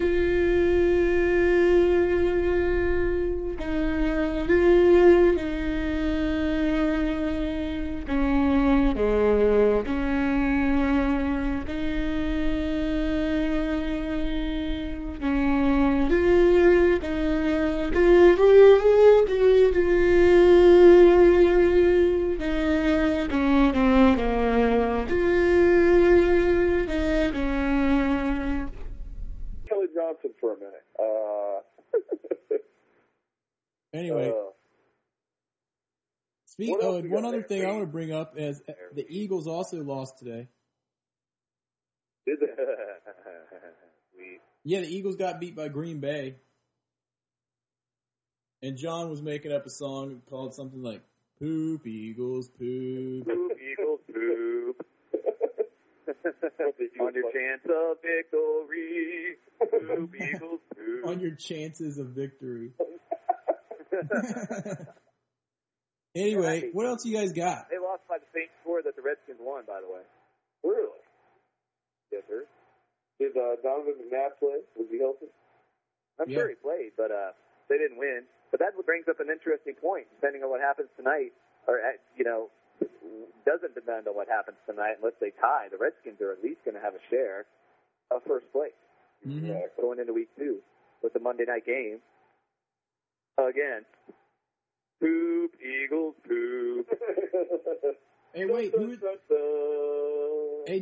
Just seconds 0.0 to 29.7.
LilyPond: \new Staff \with { instrumentName = "viola" } { \time 4/4 \tempo 4 = 67 f'1 | dis'4 f'4 dis'2~ | dis'4 cis'4 gis4 cis'4~ | cis'4 dis'2.~ |
dis'4 cis'4 f'4 dis'4 | f'8 g'8 gis'8 fis'8 f'2~ | f'4 dis'4 cis'8 c'8 ais4 | f'2 dis'8 cis'4. | }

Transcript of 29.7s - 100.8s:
Kelly Johnson for a minute. Uh, anyway, uh, speak. Oh, one other thing I want to bring up is the Eagles also lost today. did they? Yeah, the Eagles got beat by Green Bay. And John was making up a song called something like "Poop Eagles Poop." Poop Eagles poop on your chance of victory. Poop Eagles poop. on your chances of victory. anyway, what else you guys got? They lost by the same score that the Redskins won, by the way. Really? Yes, sir. Did uh, Donovan McNabb play? Was he healthy? I'm Yeah. sure he played, but uh, they didn't win. But that brings up an interesting point. Depending on what happens tonight, or you know, doesn't depend on what happens tonight. Unless they tie, the Redskins are at least going to have a share of first place Mhm. Yeah. going into week two with the Monday night game. Again, poop Eagles poop. Hey, wait, who? Hey,